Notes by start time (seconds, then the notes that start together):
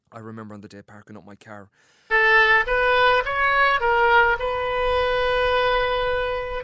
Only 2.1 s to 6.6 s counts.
2.10 A4
2.67 B4
3.25 C#5
3.80 A#4
4.39 B4